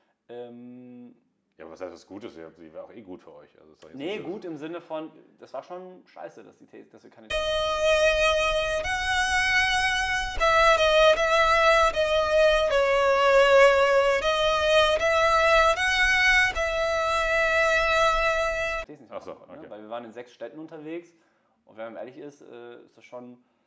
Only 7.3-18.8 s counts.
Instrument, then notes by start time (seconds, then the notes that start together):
violin
7.30 D#5
8.83 F#5
10.39 E5
10.77 D#5
11.15 E5
11.93 D#5
12.70 C#5
14.21 D#5
14.99 E5
15.75 F#5
16.55 E5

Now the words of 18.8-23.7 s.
Tastings machen so, konnten. Ne? Okay. Ne? Weil wir waren in sechs Städten unterwegs und wenn man ehrlich ist, äh, ist das schon,